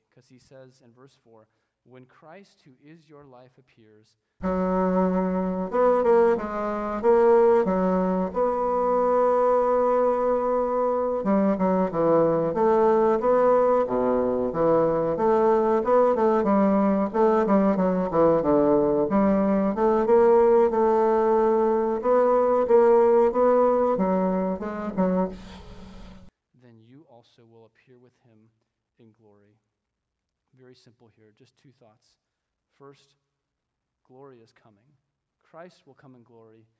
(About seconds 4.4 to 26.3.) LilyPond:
\new Staff \with { instrumentName = "bassoon" } { \time 4/4 \tempo 4 = 92 fis2 b8 ais8 gis4 | ais4 fis4 b2~ | b2~ b8 g8 fis8 e8~ | e8 a4 b4 b,4 e8~ |
e8 a4 b8 a8 g4 a8 | g8 fis8 e8 d4 g4 a8 | ais4 a2 b4 | ais4 b4 fis4 gis8 fis8 | }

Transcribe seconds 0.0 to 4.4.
Because he says in verse 4 When Christ, who is your life, appears,